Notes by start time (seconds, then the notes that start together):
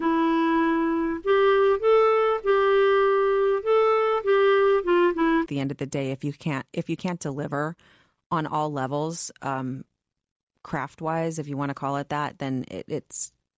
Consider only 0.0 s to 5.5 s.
0.00 E4
1.24 G4
1.79 A4
2.43 G4
3.62 A4
4.23 G4
4.83 F4
5.14 E4